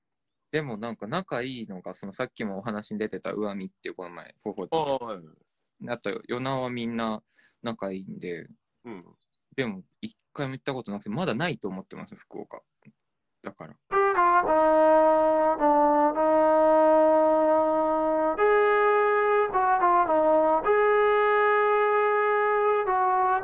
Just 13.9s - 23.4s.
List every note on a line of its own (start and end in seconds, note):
13.92 14.15 G4
14.15 14.43 F4
14.46 15.58 D#4
15.58 16.14 D4
16.14 18.37 D#4
18.37 19.49 G#4
19.53 19.80 F#4
19.80 20.06 F4
20.06 20.62 D#4
20.64 22.86 G#4
22.86 23.42 F#4